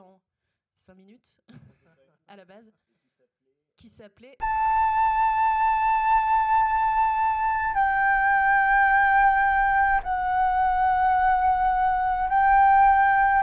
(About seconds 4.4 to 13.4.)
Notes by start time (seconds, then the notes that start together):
4.40 A5
7.74 G5
10.03 F#5
12.29 G5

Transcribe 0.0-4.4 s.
en 5 minutes à la base, qui s'appelait